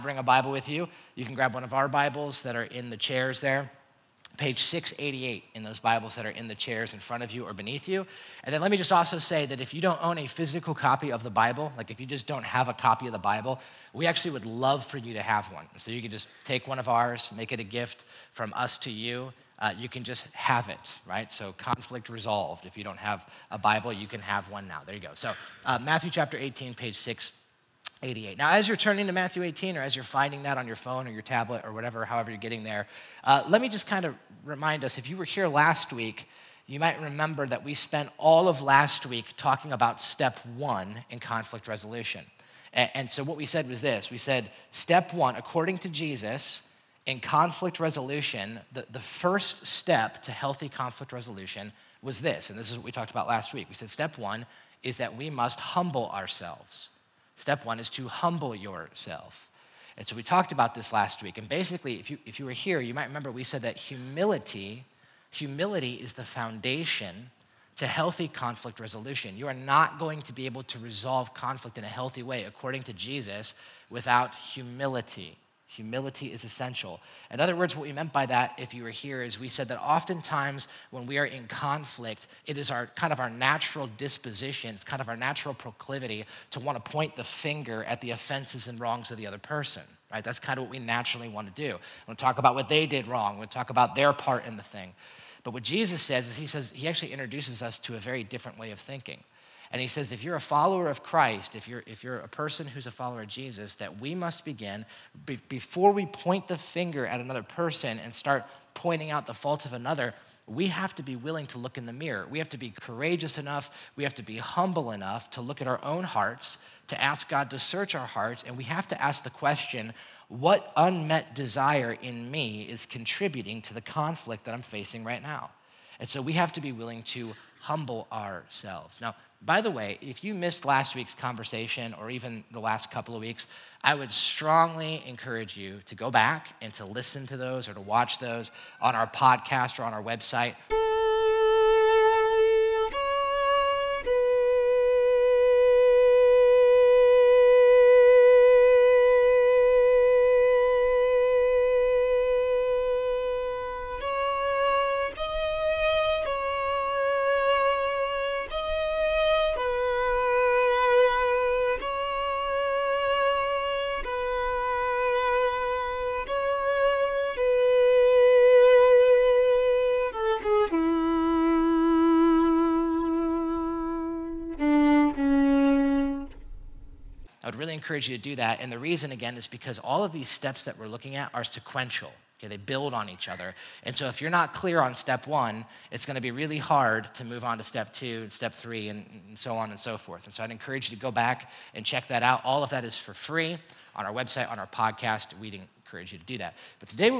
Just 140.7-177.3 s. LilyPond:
\new Staff \with { instrumentName = "violin" } { \time 4/4 \tempo 4 = 54 a'2 cis''4 b'4~ | b'1~ | b'1 | cis''4 dis''4 cis''2 |
dis''4 b'2 cis''4~ | cis''4 b'2 cis''4 | b'2~ b'8 a'16 gis'16 e'4~ | e'2~ e'8 d'8 cis'4 | }